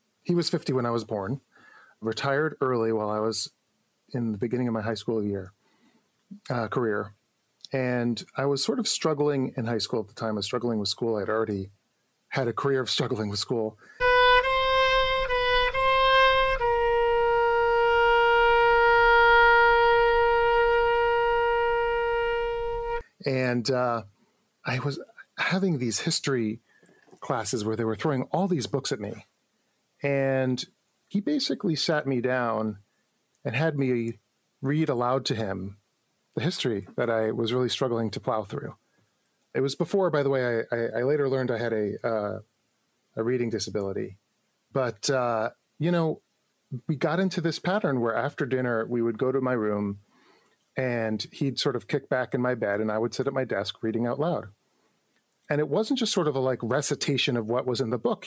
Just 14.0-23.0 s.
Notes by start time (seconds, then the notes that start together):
14.00 B4
14.42 C5
15.28 B4
15.73 C5
16.59 A#4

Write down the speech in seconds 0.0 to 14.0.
he was 50 when I was born, retired early while I was in the beginning of my high school year uh, career, and I was sort of struggling in high school at the time. I was struggling with school. I'd already had a career of struggling with school,